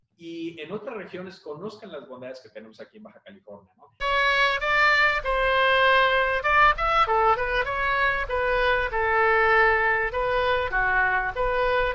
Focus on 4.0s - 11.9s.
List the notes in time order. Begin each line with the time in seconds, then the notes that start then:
4.00 C#5
4.60 D5
5.24 C5
6.43 D5
6.77 E5
7.07 A4
7.36 B4
7.65 C#5
8.29 B4
8.91 A4
10.12 B4
10.70 F#4
11.35 B4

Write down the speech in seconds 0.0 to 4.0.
y en otras regiones conozcan las bondades que tenemos aquí en Baja California, ¿no?